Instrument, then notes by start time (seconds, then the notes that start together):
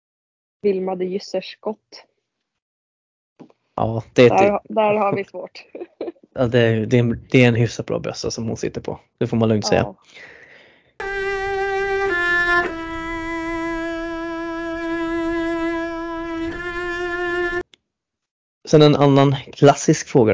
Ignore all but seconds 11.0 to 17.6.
cello
11.00 G4
12.09 F4
12.66 E4
16.52 F4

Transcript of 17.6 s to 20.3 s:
Sen en annan klassisk fråga